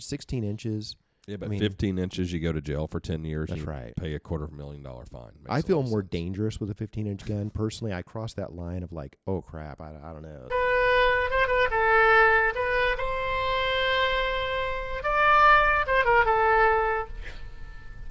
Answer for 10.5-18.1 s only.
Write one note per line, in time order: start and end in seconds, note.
10.50 11.30 B4
11.30 11.47 C5
11.47 11.68 B4
11.70 12.53 A4
12.55 12.96 B4
12.97 15.03 C5
15.03 15.85 D5
15.86 16.04 C5
16.04 16.25 A#4
16.25 17.08 A4